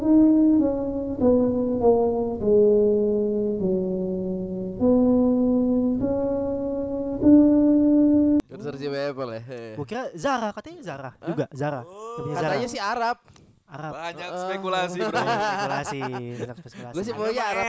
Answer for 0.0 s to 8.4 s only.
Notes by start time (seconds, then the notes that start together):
0.00 D#4
0.58 C#4
1.20 B3
1.80 A#3
2.41 G#3
3.59 F#3
4.79 B3
6.00 C#4
7.22 D4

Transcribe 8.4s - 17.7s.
Konsorsium Apple ya. Gua kira Zara, katanya Zara juga, Zara. Oh. Katanya sih Arab. Arab. Banyak spekulasi bro. Spekulasi, banyak spekulasi. Gue sih maunya Arab.